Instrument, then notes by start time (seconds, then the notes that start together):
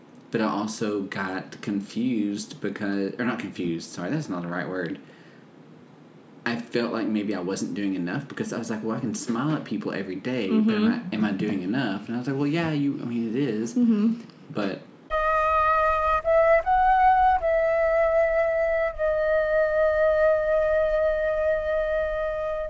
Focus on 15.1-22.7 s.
flute
15.10 D#5
16.24 E5
16.64 F#5
17.40 E5
18.92 D#5